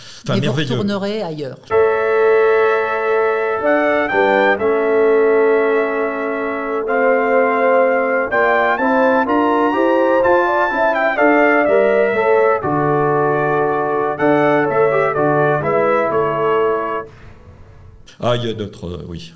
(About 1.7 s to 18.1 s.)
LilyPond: <<
  \new Staff \with { instrumentName = "trumpet" } { \time 4/4 \tempo 4 = 125 e''1 | fis''4 g''4 e''2~ | e''2~ e''8. f''4~ f''16~ | f''4.~ f''16 g''4 a''4 ais''16~ |
ais''4.~ ais''16 a''4. g''8 f''16~ | f''8. e''2 d''4~ d''16~ | d''2 fis''4 e''4 | d''4 e''4 cis''2 | }
  \new Staff \with { instrumentName = "horn" } { \time 4/4 cis''1 | d''4 b'4 a'2~ | a'2~ a'8. c''4~ c''16~ | c''4.~ c''16 d''4 c''4 ais'16~ |
ais'8. c''4. d''8 e''4 d''16~ | d''4.~ d''16 cis''4 a'4~ a'16~ | a'2 d''4 cis''4 | a'4 b'4 a'2 | }
  \new Staff \with { instrumentName = "trombone" } { \time 4/4 a'1~ | a'4 d'4 cis'2~ | cis'2~ cis'8. c'4~ c'16~ | c'4.~ c'16 f'4 e'4 f'16~ |
f'8. g'4 f'4 e'4 a'16~ | a'8. ais'4 a'4 fis'4~ fis'16~ | fis'2 a'4. g'8 | fis'4 e'2. | }
  \new Staff \with { instrumentName = "tuba" } { \time 4/4 a1 | d'4 g4 a2~ | a1~ | a4.~ a16 ais4 c'4 d'16~ |
d'8. e'4 f'4 cis'4 d'16~ | d'8. g4 a4 d4~ d16~ | d2 d'4 a4 | d4 gis4 a2 | }
>>